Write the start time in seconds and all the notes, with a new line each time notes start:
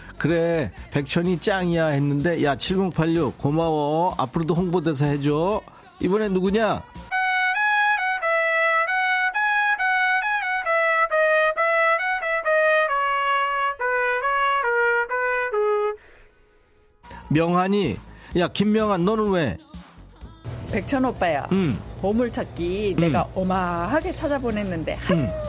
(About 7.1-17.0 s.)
7.10 F#5
7.54 G#5
7.97 F#5
8.21 E5
8.87 F#5
9.33 G#5
9.78 F#5
10.22 G#5
10.42 F#5
10.65 E5
11.10 D#5
11.56 E5
11.98 F#5
12.21 E5
12.44 D#5
12.88 C#5
13.79 B4
14.21 C#5
14.63 A#4
15.09 B4
15.52 G#4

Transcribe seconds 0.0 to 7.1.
그래 백천이 짱이야 했는데 야 7086 고마워 앞으로도 홍보대사 해줘 이번엔 누구냐